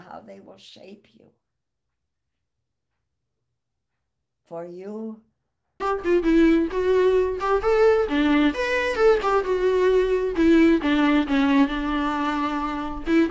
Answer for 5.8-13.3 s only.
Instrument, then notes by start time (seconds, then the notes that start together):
viola
5.80 G4
6.04 F4
6.23 E4
6.71 F#4
7.40 G4
7.61 A4
8.09 D4
8.54 B4
8.95 A4
9.22 G4
9.44 F#4
10.35 E4
10.81 D4
11.27 C#4
11.67 D4
13.06 E4